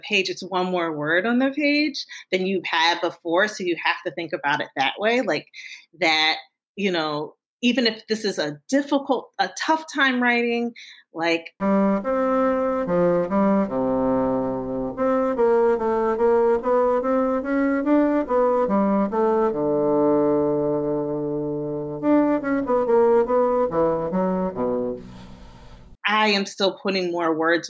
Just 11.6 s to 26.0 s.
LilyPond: \new Staff \with { instrumentName = "bassoon" } { \time 4/4 \tempo 4 = 144 g4 c'2 f4 | g4 c2. | c'4 ais4 a4 ais4 | b4 c'4 cis'4 d'4 |
b4 g4 a4 d4~ | d1~ | d4 d'4 cis'8 b8 ais4 | b4 e4 fis4 b,4 | }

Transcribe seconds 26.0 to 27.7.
I am still putting more words